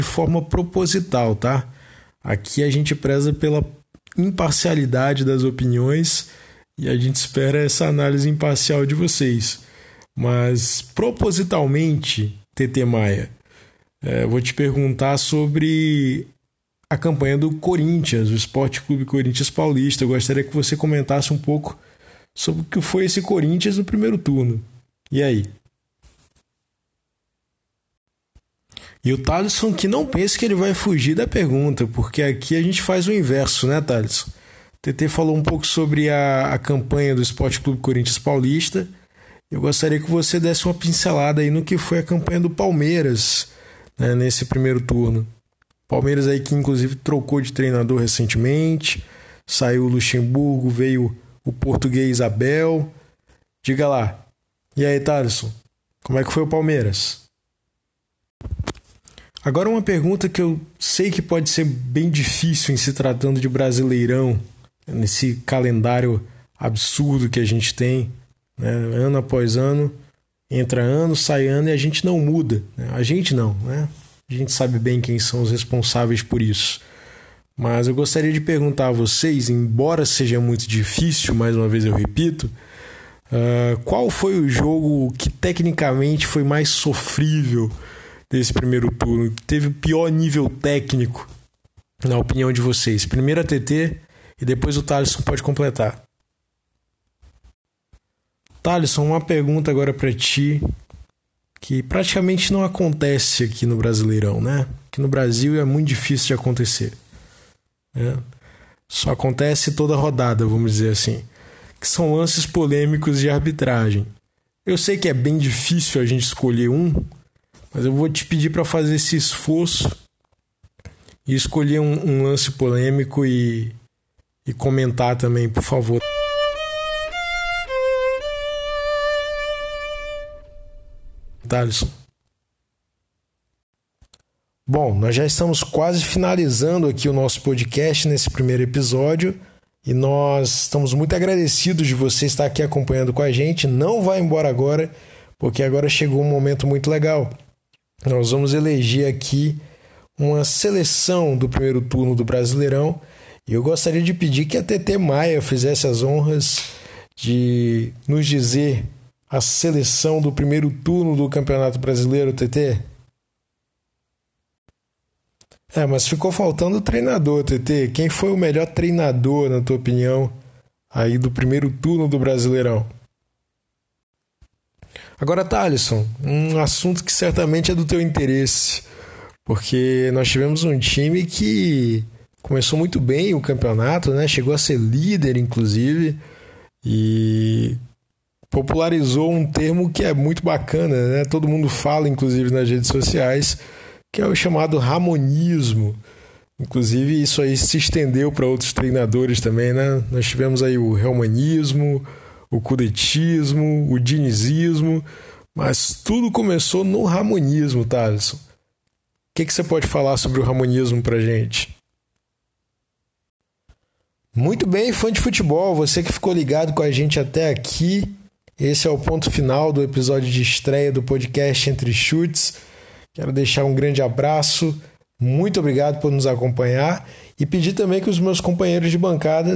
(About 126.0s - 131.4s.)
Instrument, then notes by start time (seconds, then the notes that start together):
violin
126.00 D5
126.55 D#5
127.12 F5
127.67 C5
128.20 D5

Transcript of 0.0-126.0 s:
forma proposital, tá? Aqui a gente preza pela imparcialidade das opiniões e a gente espera essa análise imparcial de vocês. Mas propositalmente, TT Maia, é, vou te perguntar sobre a campanha do Corinthians, o Esporte Clube Corinthians Paulista. Eu gostaria que você comentasse um pouco sobre o que foi esse Corinthians no primeiro turno. E aí? E o Thaleson que não pense que ele vai fugir da pergunta, porque aqui a gente faz o inverso, né, Thaleson? TT falou um pouco sobre a, a campanha do Esporte Clube Corinthians Paulista. Eu gostaria que você desse uma pincelada aí no que foi a campanha do Palmeiras né, nesse primeiro turno. Palmeiras aí que inclusive trocou de treinador recentemente, saiu o Luxemburgo, veio o português Abel. Diga lá. E aí, Thaleson, como é que foi o Palmeiras? Agora uma pergunta que eu sei que pode ser bem difícil em se tratando de Brasileirão, nesse calendário absurdo que a gente tem, né? ano após ano, entra ano, sai ano e a gente não muda. Né? A gente não, né? A gente sabe bem quem são os responsáveis por isso. Mas eu gostaria de perguntar a vocês, embora seja muito difícil, mais uma vez eu repito, uh, qual foi o jogo que tecnicamente foi mais sofrível desse primeiro turno, teve o pior nível técnico, na opinião de vocês? Primeiro a TT e depois o Thaleson pode completar. Thaleson, uma pergunta agora para ti que praticamente não acontece aqui no Brasileirão, né? Que no Brasil é muito difícil de acontecer. Né? Só acontece toda rodada, vamos dizer assim. Que são lances polêmicos de arbitragem. Eu sei que é bem difícil a gente escolher um, mas eu vou te pedir para fazer esse esforço e escolher um, um lance polêmico e, e comentar também, por favor,